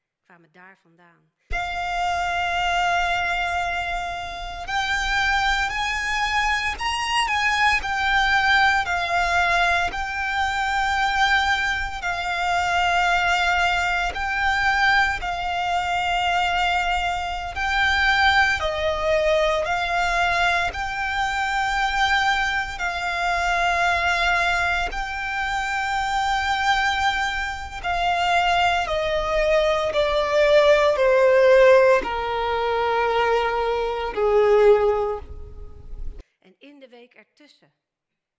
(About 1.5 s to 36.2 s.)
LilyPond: \new Staff \with { instrumentName = "violin" } { \time 4/4 \tempo 4 = 57 f''2. g''4 | gis''4 ais''8 gis''8 g''4 f''4 | g''2 f''2 | g''4 f''2~ f''16 g''8.~ |
g''16 dis''4 f''4 g''4.~ g''16~ | g''16 f''2 g''4.~ g''16~ | g''4 f''4 dis''4 d''4 | c''4 ais'2 gis'4 | }